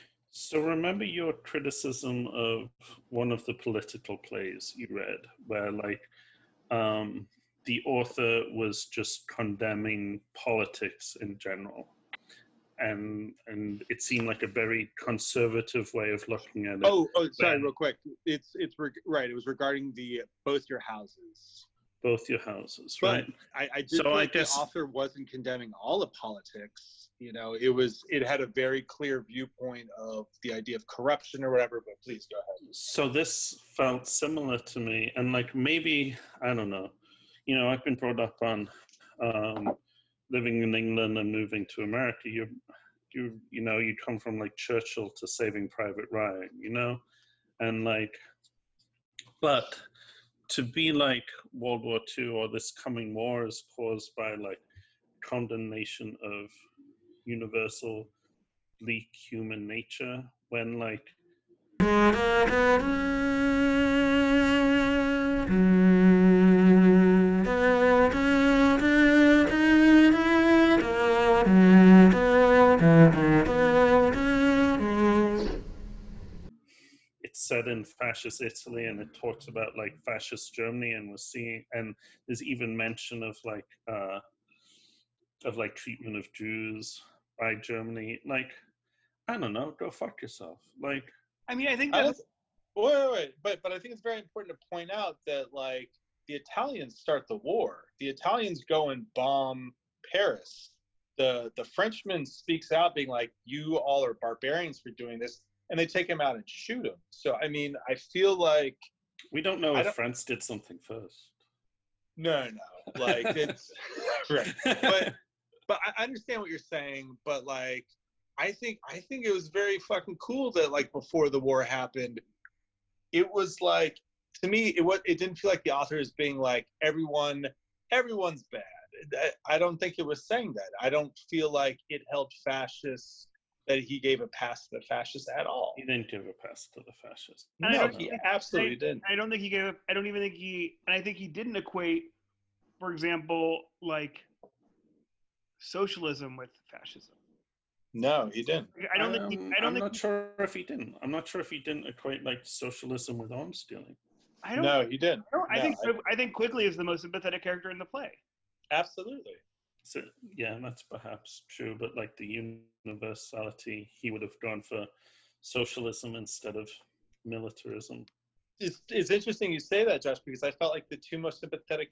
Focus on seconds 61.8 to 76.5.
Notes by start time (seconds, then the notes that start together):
61.80 G#3
62.14 A#3
62.48 B3
62.80 C#4
65.48 F#3
67.45 B3
68.12 C#4
68.80 D4
69.49 D#4
70.12 E4
70.81 A#3
71.45 F#3
72.12 B3
72.80 E3
73.14 D#3
73.46 B3
74.13 C#4
74.78 G#3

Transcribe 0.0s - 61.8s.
So remember your criticism of one of the political plays you read, where like um, the author was just condemning politics in general, and and it seemed like a very conservative way of looking at it. Oh, oh, sorry, real quick. It's it's reg- right. It was regarding the both your houses. both your houses, But right? I, I did So I like guess- the author wasn't condemning all of politics. You know, it was it had a very clear viewpoint of the idea of corruption or whatever. But please go ahead. so this felt similar to me and like maybe i don't know you know i've been brought up on um, living in england and moving to america you you you know you come from like churchill to saving private ryan you know and like but to be like world war ii or this coming war is caused by like condemnation of universal bleak human nature when like